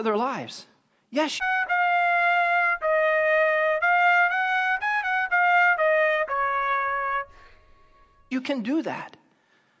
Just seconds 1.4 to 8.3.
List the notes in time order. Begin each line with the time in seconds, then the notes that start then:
1.40 F#5
1.68 F5
2.81 D#5
3.81 F5
4.29 F#5
4.80 G#5
5.03 F#5
5.30 F5
5.77 D#5
6.28 C#5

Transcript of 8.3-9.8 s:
you can do that.